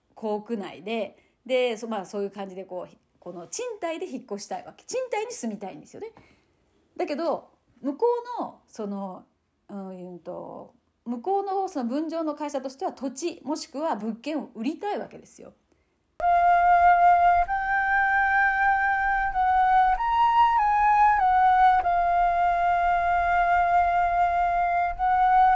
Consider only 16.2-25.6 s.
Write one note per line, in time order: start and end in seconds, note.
16.20 17.45 F5
17.46 19.32 G5
19.32 19.95 F#5
19.97 20.58 A#5
20.58 21.19 G#5
21.19 21.81 F#5
21.82 24.95 F5
24.95 25.55 F#5